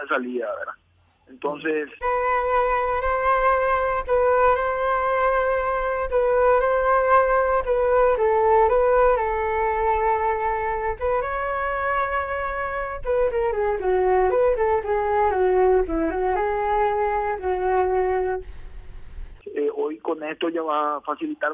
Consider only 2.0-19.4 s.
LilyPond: \new Staff \with { instrumentName = "flute" } { \time 4/4 \tempo 4 = 117 b'2 c''2 | b'4 c''2. | b'4 c''2 b'4 | a'4 b'4 a'2~ |
a'4. b'8 cis''2~ | cis''4. b'8 ais'8 gis'8 fis'4 | b'8 a'8 gis'4 fis'4 e'8 fis'8 | gis'2 fis'2 | }